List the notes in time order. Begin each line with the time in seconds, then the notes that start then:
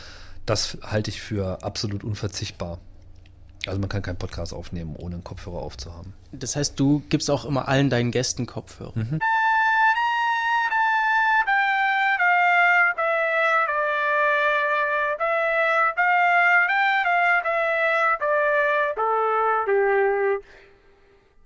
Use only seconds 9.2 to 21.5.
9.20 A5
9.95 A#5
10.70 A5
11.46 G5
12.18 F5
12.97 E5
13.67 D5
15.19 E5
15.96 F5
16.68 G5
17.04 F5
17.44 E5
18.20 D5
18.97 A4
19.67 G4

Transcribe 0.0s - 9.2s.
das halte ich für absolut unverzichtbar. Also man kann keinen Podcast aufnehmen, ohne einen Kopfhörer aufzuhaben. Das heißt, du gibst auch immer allen deinen Gästen Kopfhörer.